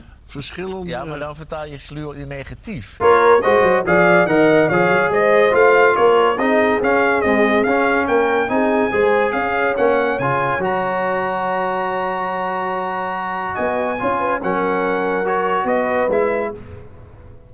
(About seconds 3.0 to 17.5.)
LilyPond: <<
  \new Staff \with { instrumentName = "trumpet" } { \time 4/4 \tempo 4 = 142 cis''4 dis''4 f''4 fis''4 | f''4 dis''4 f''4 cis''4 | dis''4 f''4 dis''4 f''4 | g''4 gis''2 f''4 |
fis''4 gis''4 ais''2~ | ais''1~ | ais''4 gis''2 fis''4~ | fis''4 cis''4 dis''4 e''4 | }
  \new Staff \with { instrumentName = "horn" } { \time 4/4 ais'4 c''4 d''4 dis''4 | cis''4 c''2 ais'4 | gis'1 | ais'4 gis'4 c''4 cis''4~ |
cis''1~ | cis''1~ | cis''4 dis''4 cis''8 b'8 ais'4~ | ais'2 b'2 | }
  \new Staff \with { instrumentName = "trombone" } { \time 4/4 f'4 fis'4 gis'4 ais'4 | gis'2 f'2 | dis'4 cis'4 gis4 cis'4~ | cis'4 dis'4 gis'2 |
cis'4 f'4 fis'2~ | fis'1~ | fis'2 f'4 cis'4~ | cis'4 fis'2 e'4 | }
  \new Staff \with { instrumentName = "tuba" } { \time 4/4 ais4 gis8 fis8 f4 dis4 | f8 fis8 gis4 a4 ais4 | c'4 cis'4 c'4 cis'4 | ais4 c'4 gis4 cis'4 |
ais4 cis4 fis2~ | fis1~ | fis4 b4 cis'4 fis4~ | fis2 b4 gis4 | }
>>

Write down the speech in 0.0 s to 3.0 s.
verschillende... Ja, maar dan vertaal je sluw in negatief.